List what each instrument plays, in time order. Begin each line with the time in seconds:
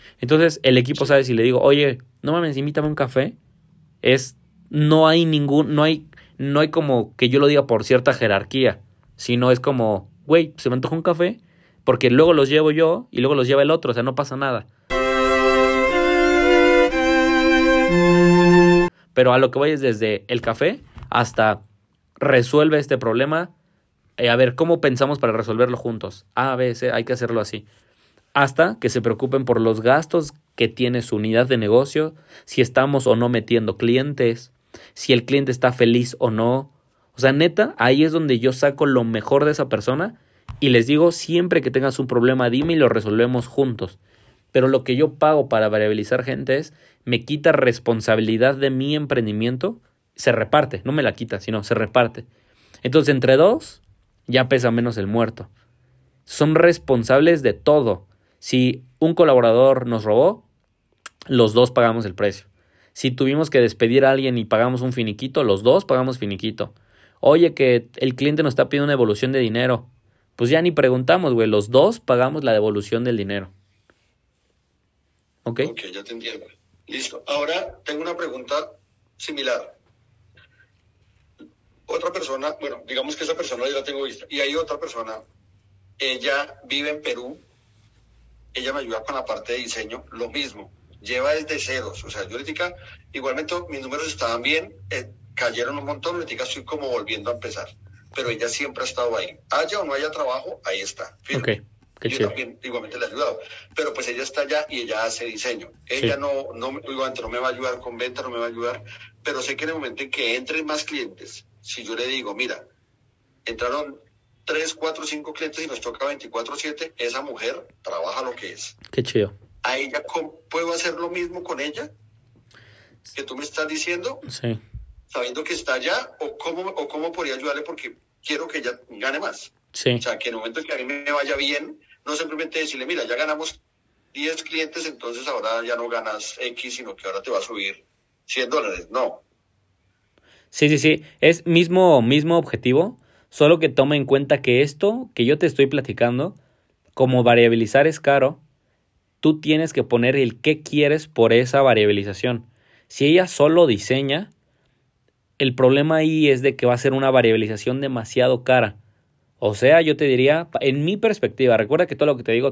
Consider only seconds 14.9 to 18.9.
14.90 cello C4, viola G4, violin C5 E5
15.90 cello D4, viola F4, violin F5
16.41 violin B4
16.90 cello C4, viola E4, violin C5 G5
17.88 cello F3, viola F4, violin A5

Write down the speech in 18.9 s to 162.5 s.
Pero a lo que voy es desde el café hasta resuelve este problema, eh, a ver, ¿cómo pensamos para resolverlo juntos? A, B, C, hay que hacerlo así hasta que se preocupen por los gastos que tiene su unidad de negocio, si estamos o no metiendo clientes, si el cliente está feliz o no. O sea, neta, ahí es donde yo saco lo mejor de esa persona y les digo, siempre que tengas un problema, dime y lo resolvemos juntos. Pero lo que yo pago para variabilizar gente es, me quita responsabilidad de mi emprendimiento, se reparte, no me la quita, sino se reparte. Entonces, entre dos, ya pesa menos el muerto. Son responsables de todo. Si un colaborador nos robó, los dos pagamos el precio. Si tuvimos que despedir a alguien y pagamos un finiquito, los dos pagamos finiquito. Oye, que el cliente nos está pidiendo una devolución de dinero. Pues ya ni preguntamos, güey. Los dos pagamos la devolución del dinero. ¿Ok? Ok, ya te entiendo. Listo. Ahora tengo una pregunta similar. Otra persona, bueno, digamos que esa persona ya la tengo vista. Y hay otra persona, ella vive en Perú, ella me ayuda con la parte de diseño, lo mismo, lleva desde ceros. O sea, yo ahorita, igualmente mis números estaban bien, eh, cayeron un montón, ahorita estoy como volviendo a empezar. Pero ella siempre ha estado ahí. Haya o no haya trabajo, ahí está. firme. Ok, qué yo chido. también igualmente le he ayudado. Pero pues ella está allá y ella hace diseño. Ella Sí. no, no, me- igualmente no me va a ayudar con venta, no me va a ayudar. Pero sé que en el momento en que entren más clientes, si yo le digo, mira, entraron 3, 4, 5 clientes y nos toca 24-7, esa mujer trabaja lo que es. Qué chido. ¿A ella cómo- puedo hacer lo mismo con ella? Que tú me estás diciendo, Sí. sabiendo que está allá, o cómo, o cómo podría ayudarle porque quiero que ella gane más. Sí. O sea, que en el momento en que a mí me vaya bien, no simplemente decirle, mira, ya ganamos 10 clientes, entonces ahora ya no ganas X, sino que ahora te va a subir 100 dólares. No. Sí, sí, sí. Es mismo, mismo objetivo, solo que toma en cuenta que esto que yo te estoy platicando, como variabilizar es caro, tú tienes que poner el qué quieres por esa variabilización. Si ella solo diseña, el problema ahí es de que va a ser una variabilización demasiado cara. O sea, yo te diría, en mi perspectiva, recuerda que todo lo que te digo